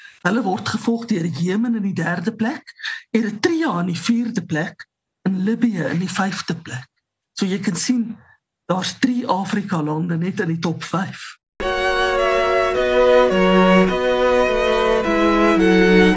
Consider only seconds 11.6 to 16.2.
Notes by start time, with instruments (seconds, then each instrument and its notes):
11.60 cello A#3, viola F#4, violin C#5 F#5
12.18 violin E5
12.74 cello B3, violin B4 D#5
13.29 cello F#3, violin A#4 C#5
13.88 cello B3, violin B4 D#5
14.47 cello A3
15.03 cello G#3, viola E4, violin E5
15.56 cello F#3, violin A4 F#5
15.88 viola D#4